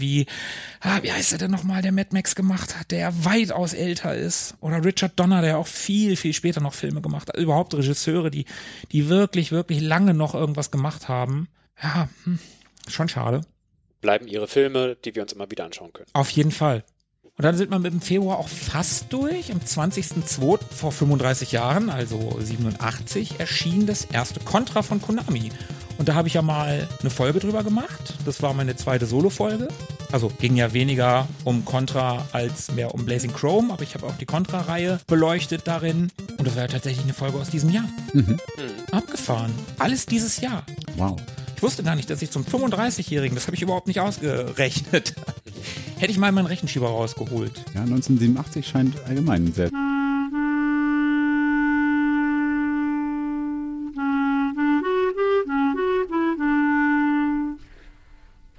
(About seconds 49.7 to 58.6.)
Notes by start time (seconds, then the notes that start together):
49.70 C#4
50.29 D4
53.93 C#4
54.53 D4
54.81 F#4
55.14 G4
55.45 C#4
55.74 F#4
56.09 E4
56.36 D4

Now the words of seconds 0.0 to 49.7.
wie, ah, wie heißt er denn nochmal, der Mad Max gemacht hat, der weitaus älter ist. Oder Richard Donner, der auch viel, viel später noch Filme gemacht hat. Also überhaupt Regisseure, die, die wirklich, wirklich lange noch irgendwas gemacht haben. Ja, hm, schon schade. Bleiben ihre Filme, die wir uns immer wieder anschauen können. Auf jeden Fall. Und dann sind wir mit dem Februar auch fast durch. Am 20.02. vor 35 Jahren, also 87, erschien das erste Contra von Konami. Und da habe ich ja mal eine Folge drüber gemacht. Das war meine zweite Solo-Folge. Also ging ja weniger um Contra als mehr um Blazing Chrome, aber ich habe auch die Contra-Reihe beleuchtet darin. Und das war ja tatsächlich eine Folge aus diesem Jahr. Abgefahren. Alles dieses Jahr. Wow. Ich wusste gar nicht, dass ich zum 35-Jährigen, das habe ich überhaupt nicht ausgerechnet, hätte ich mal meinen Rechenschieber rausgeholt. Ja, 1987 scheint allgemein ein sehr,